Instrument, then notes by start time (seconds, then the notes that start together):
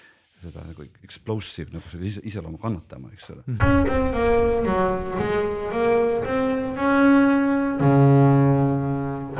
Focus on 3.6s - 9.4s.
double bass
3.60 C#4
3.87 C4
4.13 A#3
4.65 F#3
5.19 G#3
5.71 A#3
6.24 C4
6.76 C#4
7.80 C#3